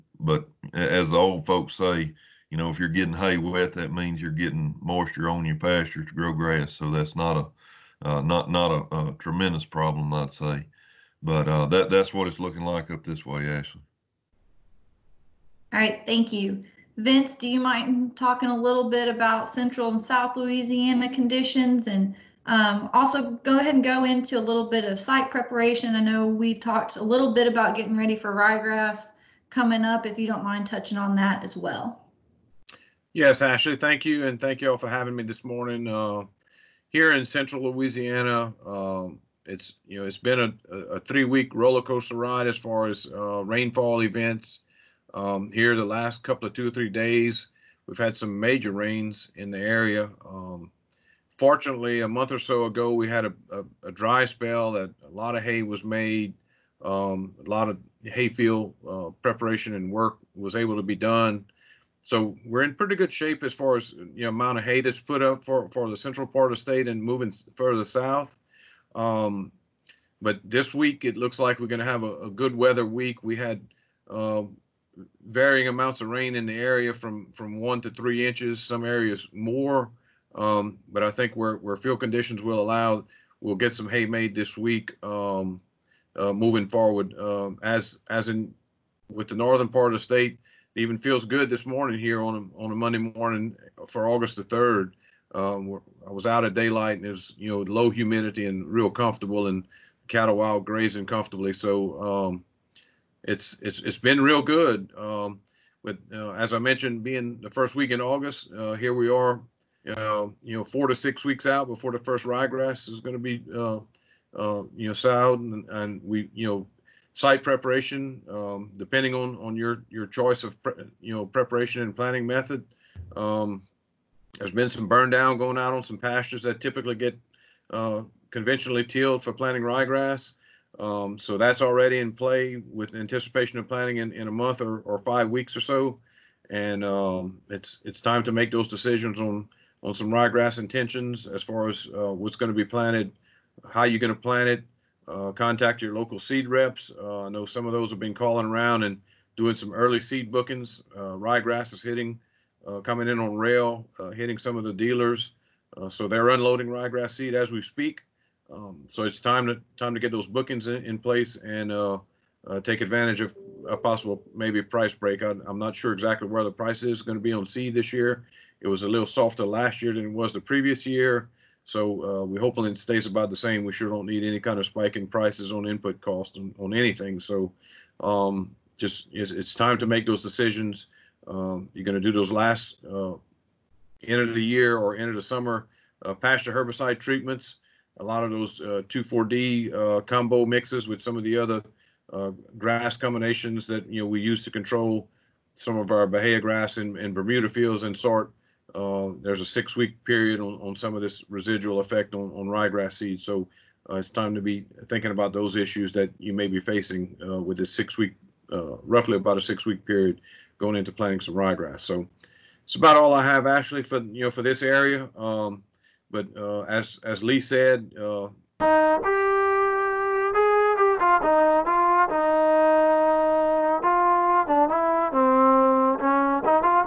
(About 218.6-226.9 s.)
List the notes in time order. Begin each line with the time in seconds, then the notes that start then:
218.60 D#4
219.03 G4
220.34 G#4
220.76 G4
220.99 F4
221.22 D#4
221.65 F4
222.09 D#4
223.82 F4
224.47 D4
224.68 E4
225.12 C4
225.99 C#4
226.44 D#4
226.62 F4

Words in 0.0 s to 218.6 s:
but as the old folks say, you know, if you're getting hay wet, that means you're getting moisture on your pasture to grow grass. So that's not a uh, not not a, a, tremendous problem, I'd say. But uh, that that's what it's looking like up this way, Ashley. All right, thank you. Vince, do you mind talking a little bit about Central and South Louisiana conditions and um, also go ahead and go into a little bit of site preparation. I know we've talked a little bit about getting ready for ryegrass coming up, if you don't mind touching on that as well. Yes, Ashley, thank you. And thank you all for having me this morning. Uh, here in Central Louisiana, um, it's you know it's been a, a three week roller coaster ride as far as uh, rainfall events. Um, here the last couple of two or three days, we've had some major rains in the area. Um, fortunately, a month or so ago, we had a, a, a, dry spell that a lot of hay was made. Um, a lot of hayfield uh, preparation and work was able to be done. So we're in pretty good shape as far as you know amount of hay that's put up for, for the central part of the state and moving further south. Um, but this week it looks like we're going to have a, a, good weather week. We had uh, varying amounts of rain in the area from from one to three inches. Some areas more, um, but I think where where field conditions will allow, we'll get some hay made this week. Um, uh, moving forward, um, as as in with the northern part of the state, it even feels good this morning here on a, on a Monday morning for August the third. Um, I was out at daylight and it was, you know, low humidity and real comfortable and cattle wild grazing comfortably. So um, it's it's it's been real good. Um, but uh, as I mentioned, being the first week in August, uh, here we are, uh, you know, four to six weeks out before the first ryegrass is going to be, uh, uh, you know, sowed, and, and, we, you know, site preparation, um, depending on on your your choice of, pre- you know, preparation and planting method. Um, there's been some burn down going out on some pastures that typically get uh, conventionally tilled for planting ryegrass. Um, so that's already in play with anticipation of planting in, in a month or, or five weeks or so. And um, it's it's time to make those decisions on on some ryegrass intentions as far as uh, what's going to be planted, how you're going to plant it. Uh, contact your local seed reps. Uh, I know some of those have been calling around and doing some early seed bookings. Uh, ryegrass is hitting coming in on rail, uh, hitting some of the dealers. Uh, so they're unloading ryegrass seed as we speak. Um, so it's time to time to get those bookings in, in place and uh, uh, take advantage of a possible maybe price break. I, am not sure exactly where the price is going to be on seed this year. It was a little softer last year than it was the previous year. So uh, we hopefully it stays about the same. We sure don't need any kind of spike in prices on input cost on, on anything. So um, just it's, it's time to make those decisions um, you're going to do those last uh, end of the year or end of the summer uh, pasture herbicide treatments. A lot of those uh, 2,4-D uh, combo mixes with some of the other uh, grass combinations that you know we use to control some of our Bahia grass and, Bermuda fields and sort. Uh, there's a six week period on, on some of this residual effect on, on ryegrass seeds. So uh, it's time to be thinking about those issues that you may be facing uh, with this six week, uh, roughly about a six week period going into planting some ryegrass. So it's about all I have, Ashley, for you know for this area. Um, but uh, as as Lee said, uh,